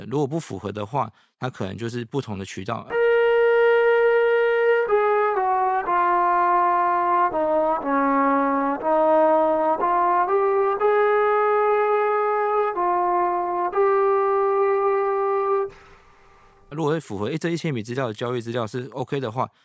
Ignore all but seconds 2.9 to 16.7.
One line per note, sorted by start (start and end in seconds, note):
2.90 4.87 A#4
4.88 5.35 G#4
5.35 5.84 F#4
5.86 7.31 F4
7.31 7.80 D#4
7.81 8.80 C#4
8.80 9.79 D#4
9.80 10.27 F4
10.27 10.76 G4
10.79 12.75 G#4
12.75 13.72 F4
13.72 15.69 G4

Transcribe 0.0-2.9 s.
如果不符合的话，他可能就是不同的渠道。